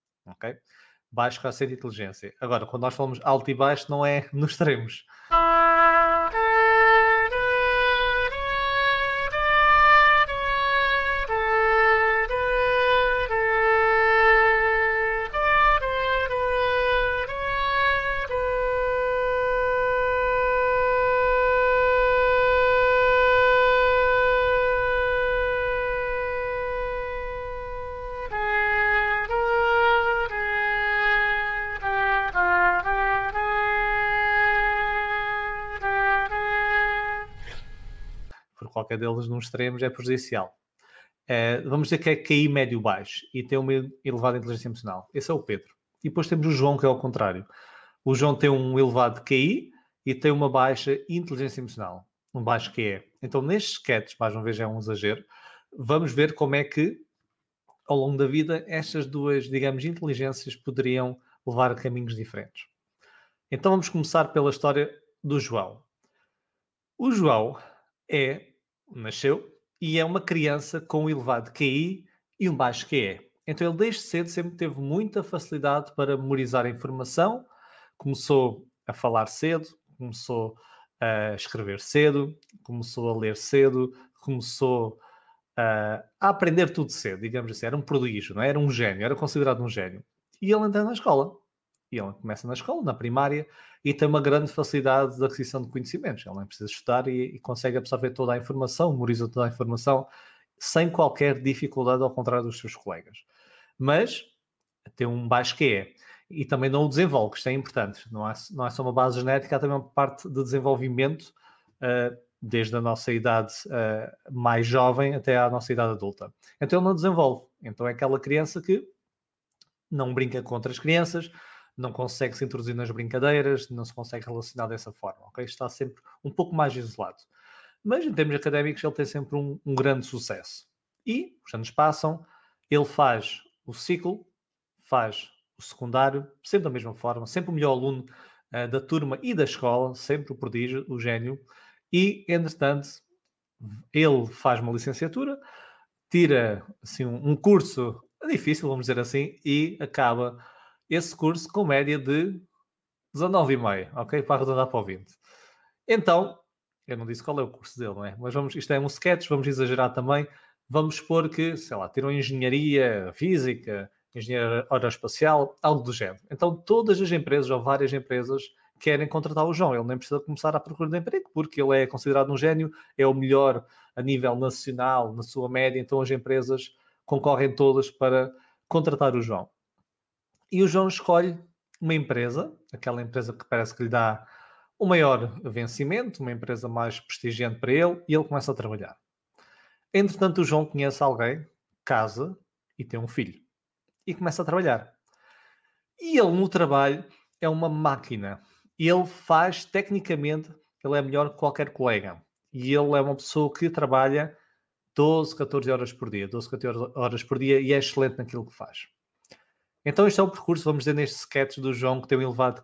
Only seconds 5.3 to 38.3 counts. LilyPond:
\new Staff \with { instrumentName = "oboe" } { \time 4/4 \tempo 4 = 60 e'4 a'4 b'4 cis''4 | d''4 cis''4 a'4 b'4 | a'2 d''8 c''8 b'4 | cis''4 b'2.~ |
b'1~ | b'2. gis'4 | ais'4 gis'4. g'8 f'8 g'8 | gis'2~ gis'8 g'8 gis'4 | }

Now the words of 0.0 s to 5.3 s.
ok? Baixo coeficiente de inteligência. Agora, quando nós falamos alto e baixo, não é nos extremos,